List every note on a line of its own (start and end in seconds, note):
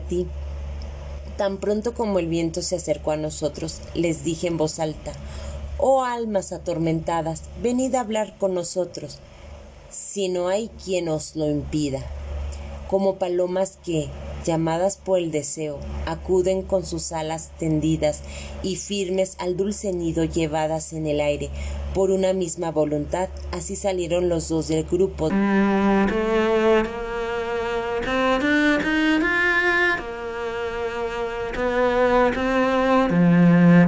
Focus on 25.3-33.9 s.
25.30 26.08 G3
26.10 26.85 A3
26.85 28.02 A#3
28.06 28.41 C4
28.41 28.80 D4
28.83 29.21 D#4
29.21 29.98 F4
29.98 31.54 A#3
31.54 32.32 B3
32.35 33.10 C4
33.10 33.87 F3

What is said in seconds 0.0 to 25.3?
ti. Tan pronto como el viento se acercó a nosotros, les dije en voz alta, Oh almas atormentadas, venid a hablar con nosotros, si no hay quien os lo impida. Como palomas que, llamadas por el deseo, acuden con sus alas tendidas y firmes al dulce nido llevadas en el aire por una misma voluntad, así salieron los dos del grupo